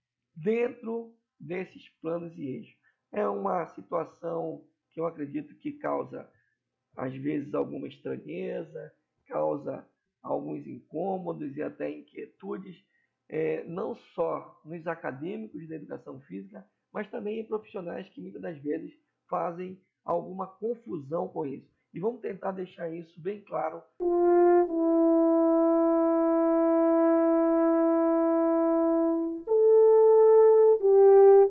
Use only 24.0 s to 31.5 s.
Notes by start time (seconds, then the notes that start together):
24.00 F4
24.68 E4
29.47 A4
30.80 G4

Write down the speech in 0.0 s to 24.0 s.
dentro desses planos e eixos. É uma situação que eu acredito que causa, às vezes, alguma estranheza, causa alguns incômodos e até inquietudes, é, não só nos acadêmicos da educação física, mas também em profissionais que muitas das vezes fazem alguma confusão com isso. E vamos tentar deixar isso bem claro